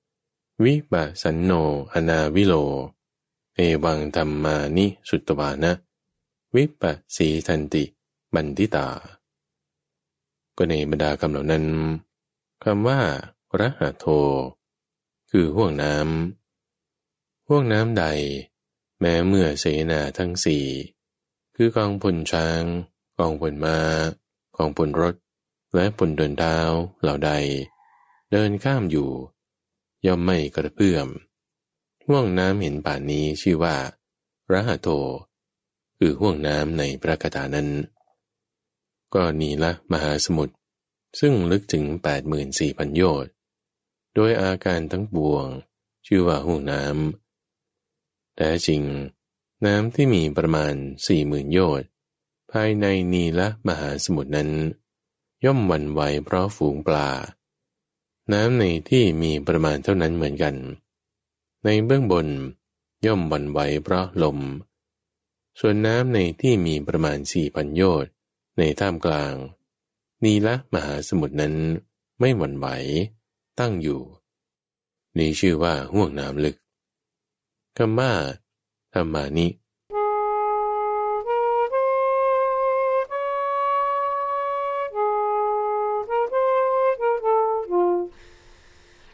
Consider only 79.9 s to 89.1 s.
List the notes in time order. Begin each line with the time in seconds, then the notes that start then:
79.90 G#4
81.23 A#4
81.69 C5
83.08 C#5
84.90 G#4
86.06 A#4
86.30 C5
86.97 A#4
87.20 A4
87.65 F4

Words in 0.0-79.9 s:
วิปัสสันโนอนาวิโลเอวังธรรมานิสุตตวานะวิปัสสีทันติบันทิตาก็ในบรรดาคำเหล่านั้นคำว่าระหะโทคือห่วงน้ำห่วงน้ำใดแม้เมื่อเสนาทั้งสี่คือกองพลช้างกองพลมา้ากองพลรถและพลเดินดาเหล่าใดเดินข้ามอยู่ย่อมไม่กระเพื่อมห่วงน้ำเห็นป่านนี้ชื่อว่าระหะโตคือห่วงน้ำในพระคาถานั้นก็นีละมหาสมุทรซึ่งลึกถึง 84,000 โยชน์ โดยอาการทั้งปวงชื่อว่าห่วงน้ำแต่จริงน้ำที่มีประมาณสี่หมื่นโยชน์ภายในนีละมหาสมุทรนั้นย่อมวันไหวเพราะฝูงปลาน้ำในที่มีประมาณเท่านั้นเหมือนกันในเบื้องบนย่อมวันไหวเพราะลมส่วนน้ำในที่มีประมาณสี่พันโยชน์ในท่ามกลางนีละมหาสมุทรนั้นไม่หวั่นไหวตั้งอยู่นี้ชื่อว่าห่วงน้ำลึกคำว่าธรรมานิ